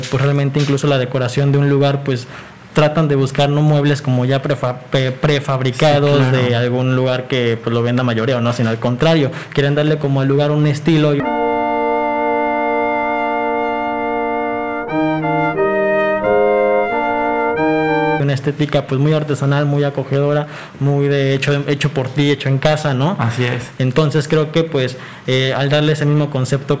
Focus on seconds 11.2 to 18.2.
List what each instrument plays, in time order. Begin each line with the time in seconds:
11.20 tuba A#3, trombone D4, horn A#4, trumpet F5
14.88 tuba D#3, trombone D#4, trumpet G5
15.21 trombone D4, trumpet F5
15.53 tuba G3, trombone D#4, trumpet D#5
16.20 tuba G#3, horn C5, trumpet F5
16.88 tuba A#3, trombone D4, horn A#4
17.54 tuba D#3, trombone D#4, trumpet G5
17.86 trombone D4